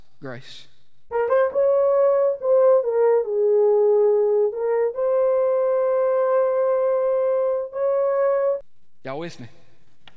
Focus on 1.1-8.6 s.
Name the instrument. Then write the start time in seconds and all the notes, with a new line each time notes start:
horn
1.11 A#4
1.29 C5
1.52 C#5
2.40 C5
2.83 A#4
3.24 G#4
4.52 A#4
4.94 C5
7.72 C#5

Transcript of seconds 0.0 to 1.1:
grace.